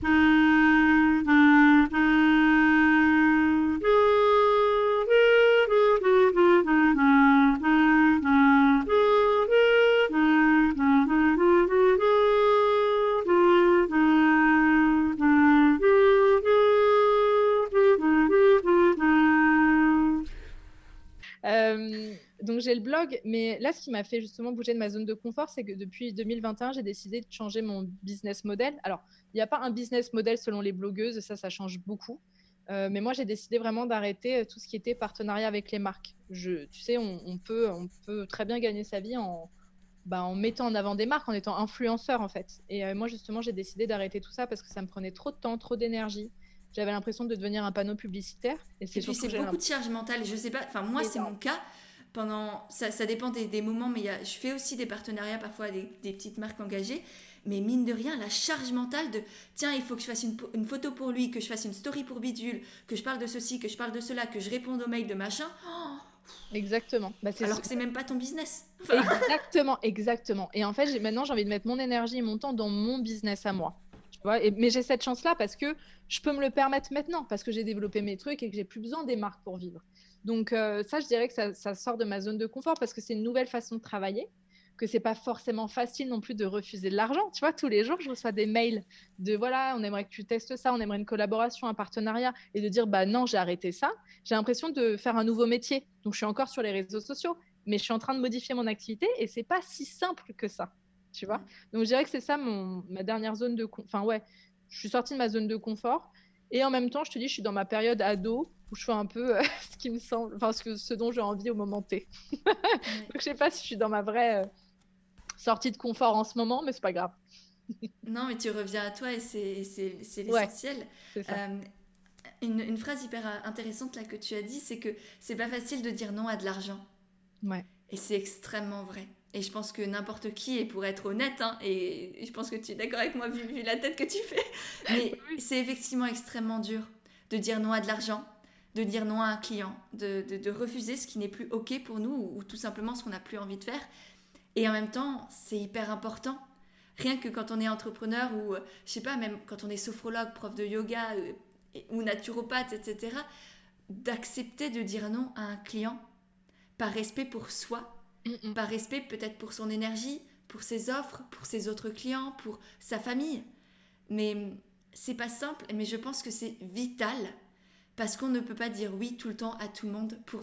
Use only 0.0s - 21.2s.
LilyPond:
\new Staff \with { instrumentName = "clarinet" } { \time 4/4 \tempo 4 = 95 dis'2 d'4 dis'4~ | dis'2 gis'2 | ais'4 gis'8 fis'8 f'8 dis'8 cis'4 | dis'4 cis'4 gis'4 ais'4 |
dis'4 cis'8 dis'8 f'8 fis'8 gis'4~ | gis'4 f'4 dis'2 | d'4 g'4 gis'2 | g'8 dis'8 g'8 f'8 dis'2 | }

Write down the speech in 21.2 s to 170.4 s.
Euh, donc, j'ai le blog. Mais là, ce qui m'a fait justement bouger de ma zone de confort, c'est que depuis 2021, j'ai décidé de changer mon business model. Alors, il n'y a pas un business model selon les blogueuses. Ça, ça change beaucoup. Euh, mais moi, j'ai décidé vraiment d'arrêter euh, tout ce qui était partenariat avec les marques. Je, tu sais, on, peut, on peut très bien gagner sa vie en, bah, en mettant en avant des marques, en étant influenceur en fait. Et euh, moi, justement, j'ai décidé d'arrêter tout ça parce que ça me prenait trop de temps, trop d'énergie. J'avais l'impression de devenir un panneau publicitaire. Et, c'est puis c'est beaucoup de charge mentale. Je sais pas, enfin moi, c'est mon cas. Pendant, ça, ça dépend des, moments, mais y a, je fais aussi des partenariats parfois avec des petites marques engagées mais mine de rien, la charge mentale de tiens, il faut que je fasse une, photo pour lui, que je fasse une story pour Bidule, que je parle de ceci, que je parle de cela, que je réponde aux mails de machin. Oh exactement. Bah, Alors que c'est même pas ton business. exactement, exactement. Et en fait, maintenant, j'ai envie de mettre mon énergie et mon temps dans mon business à moi. Tu vois mais j'ai cette chance-là parce que je peux me le permettre maintenant, parce que j'ai développé mes trucs et que j'ai plus besoin des marques pour vivre. Donc euh, ça, je dirais que ça, ça, sort de ma zone de confort parce que c'est une nouvelle façon de travailler que c'est pas forcément facile non plus de refuser de l'argent. Tu vois, tous les jours, je reçois des mails de voilà, on aimerait que tu testes ça, on aimerait une collaboration, un partenariat, et de dire bah non, j'ai arrêté ça. J'ai l'impression de faire un nouveau métier. Donc je suis encore sur les réseaux sociaux, mais je suis en train de modifier mon activité et c'est pas si simple que ça. Tu vois? Donc je dirais que c'est ça mon ma dernière zone de enfin ouais, je suis sortie de ma zone de confort. Et en même temps, je te dis, je suis dans ma période ado où je fais un peu ce qui me semble, enfin ce, que, ce dont j'ai envie au moment T. Donc je sais pas si je suis dans ma vraie euh, sortie de confort en ce moment, mais c'est pas grave. non, mais tu reviens à toi et c'est l'essentiel. Euh, une, phrase hyper intéressante là que tu as dit, c'est que c'est pas facile de dire non à de l'argent. Ouais. Et c'est extrêmement vrai. Et je pense que n'importe qui, et pour être honnête, hein, et je pense que tu es d'accord avec moi vu, la tête que tu fais, mais c'est effectivement extrêmement dur de dire non à de l'argent, de dire non à un client, de, de, refuser ce qui n'est plus OK pour nous ou, ou tout simplement ce qu'on n'a plus envie de faire. Et en même temps, c'est hyper important. Rien que quand on est entrepreneur ou, euh, je sais pas, même quand on est sophrologue, prof de yoga euh, ou naturopathe, etc., d'accepter de dire non à un client par respect pour soi, par respect peut-être pour son énergie, pour ses offres, pour ses autres clients, pour sa famille. Mais c'est pas simple, mais je pense que c'est vital parce qu'on ne peut pas dire oui tout le temps à tout le monde pour